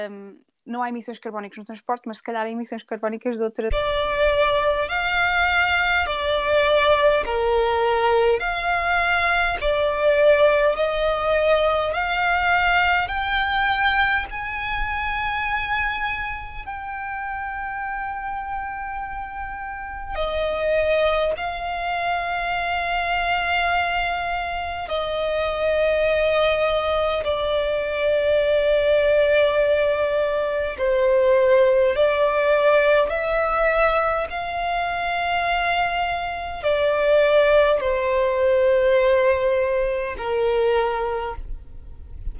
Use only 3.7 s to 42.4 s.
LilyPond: \new Staff \with { instrumentName = "violin" } { \time 4/4 \tempo 4 = 51 d''4 f''4 d''4 ais'4 | f''4 d''4 dis''4 f''4 | g''4 gis''2 g''4~ | g''2 dis''4 f''4~ |
f''2 dis''2 | d''2. c''4 | d''4 e''4 f''2 | d''4 c''2 ais'4 | }